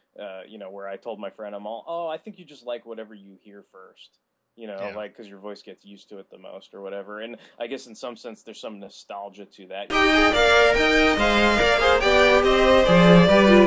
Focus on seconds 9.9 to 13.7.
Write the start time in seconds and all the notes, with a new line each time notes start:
9.90 D#4 G4 D#5 G5
10.13 G#4
10.31 A#3 A#4 D5 F5
10.74 D#4 D#5 G5
11.16 G#3 C5 F5
11.57 A#3 A#4 D5
11.79 G#4 C5
12.00 B3 G4 D5 G5
12.42 C4 C5 D#5
12.85 F3 G#4 D5
13.27 G3 G4 B4
13.48 F4